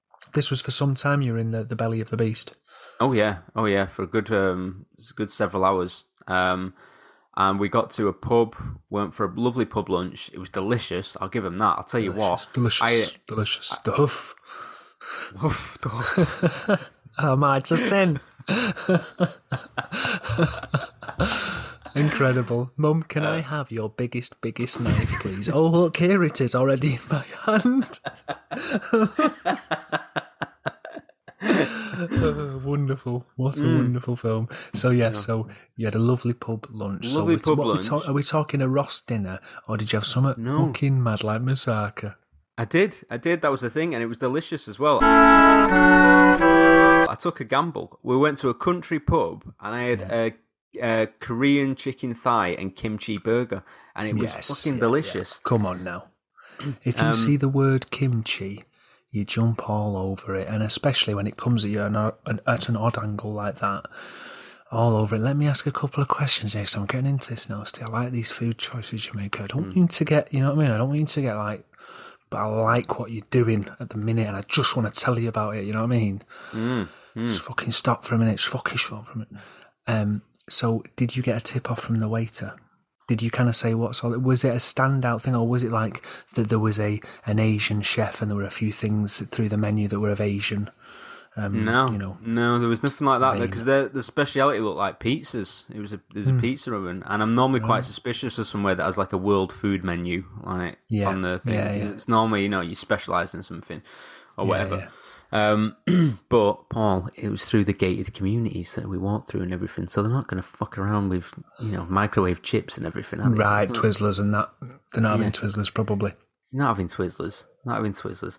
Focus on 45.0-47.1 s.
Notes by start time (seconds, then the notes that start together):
45.00 A3 C#4 E4 A4
45.33 G#3
45.68 F#3 D4 F#4
46.02 B4
46.37 E3 E4 G4 C#5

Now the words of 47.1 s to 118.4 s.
I took a gamble. We went to a country pub, and I had a, a Korean chicken thigh and kimchi burger, and it was Yes, fucking yeah, delicious. Come on now. If you Um, see the word kimchi, you jump all over it, and especially when it comes at you an, an, at an odd angle like that, all over it. Let me ask a couple of questions here, so I'm getting into this now. Still, I like these food choices you make. I don't Hmm. want to get, you know what I mean? I don't want you to get like, but I like what you're doing at the minute, and I just want to tell you about it. You know what I mean? Hmm. Just fucking stop for a minute. Just fucking stop for a minute. Um, so, did you get a tip off from the waiter? Did you kind of say what's all? Was it a standout thing, or was it like that there was a an Asian chef and there were a few things through the menu that were of Asian? Um, No, you know, no, there was nothing like that because the the speciality looked like pizzas. It was a there's a pizza oven, and I'm normally quite suspicious of somewhere that has like a world food menu, like Yeah, on the thing. yeah, yeah. It's normally you know you specialize in something or whatever. Um, but Paul, it was through the gated communities that we walked through and everything, so they're not going to fuck around with you know microwave chips and everything. Right? Twizzlers and that. They're not having Yeah. Twizzlers, probably. not having Twizzlers. Not having Twizzlers.